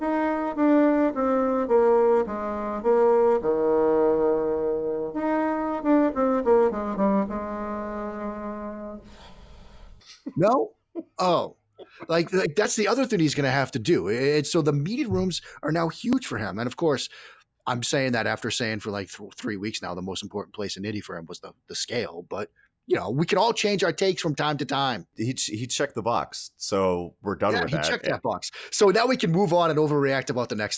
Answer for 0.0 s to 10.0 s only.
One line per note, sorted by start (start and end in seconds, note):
0.00 0.56 D#4
0.56 1.13 D4
1.14 1.68 C4
1.68 2.25 A#3
2.26 2.82 G#3
2.82 3.39 A#3
3.42 5.13 D#3
5.13 5.83 D#4
5.83 6.11 D4
6.14 6.43 C4
6.44 6.70 A#3
6.70 6.96 G#3
6.96 7.24 G3
7.29 9.00 G#3